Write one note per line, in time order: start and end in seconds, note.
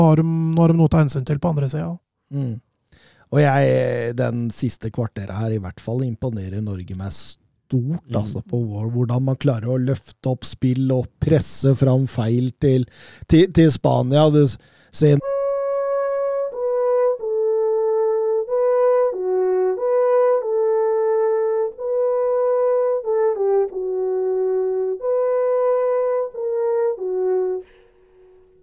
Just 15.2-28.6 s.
15.20 16.50 C#5
16.52 17.17 B4
17.19 18.47 A4
18.47 19.12 B4
19.12 19.77 F#4
19.77 20.41 B4
20.41 21.72 A4
21.78 23.03 B4
23.03 23.35 A4
23.35 23.68 G4
23.71 25.00 F#4
25.00 26.30 B4
26.34 26.97 A#4
26.97 27.62 F#4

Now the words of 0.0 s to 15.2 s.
har de, nå har de noe å ta hensyn til på andre sida. Mm. Og jeg, den siste kvarteret her i hvert fall imponerer Norge meg stort, Mm. altså, på hvordan man klarer å løfte opp spill og presse fram feil til, til, til Spania. Du ser